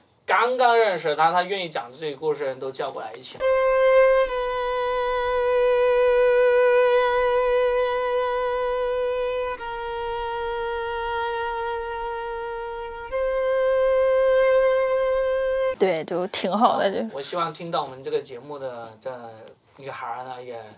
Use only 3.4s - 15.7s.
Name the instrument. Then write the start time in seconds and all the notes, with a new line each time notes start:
violin
3.40 C5
4.28 B4
9.58 A#4
13.10 C5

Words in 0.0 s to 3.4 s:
刚刚认识他，他愿意讲自己故事的人都叫过来一起。